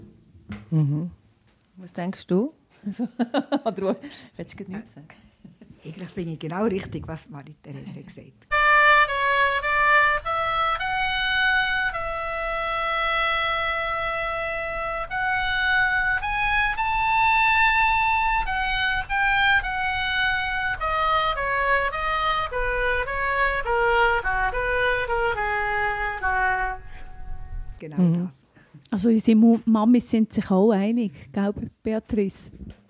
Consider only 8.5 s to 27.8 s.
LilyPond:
\new Staff \with { instrumentName = "oboe" } { \time 4/4 \tempo 4 = 105 d''4 cis''4 d''4 e''4 | fis''2 e''2~ | e''2.~ e''8 fis''8~ | fis''4. gis''4 a''4.~ |
a''4. fis''4 g''4 fis''8~ | fis''4. dis''4 cis''4 dis''8~ | dis''8 b'4 cis''4 ais'4 fis'8 | b'4 ais'8 gis'4. fis'4 | }